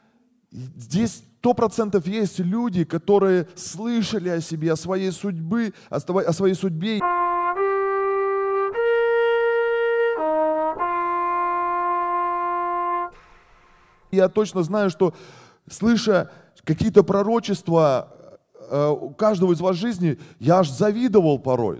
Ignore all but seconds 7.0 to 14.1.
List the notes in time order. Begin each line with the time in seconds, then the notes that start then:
7.00 F4
7.56 G4
8.73 A#4
10.17 D#4
10.79 F4